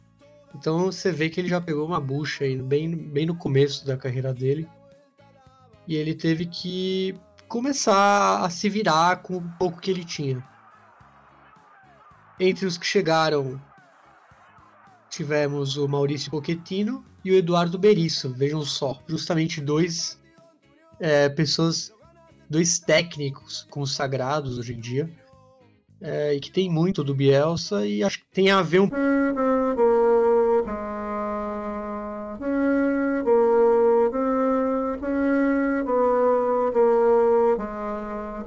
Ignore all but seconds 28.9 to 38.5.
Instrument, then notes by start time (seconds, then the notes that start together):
bassoon
28.90 C#4
29.35 C4
29.75 A#3
30.65 G#3
32.38 C#4
33.24 A#3
34.10 C4
35.01 C#4
35.85 B3
36.73 A#3
37.57 G#3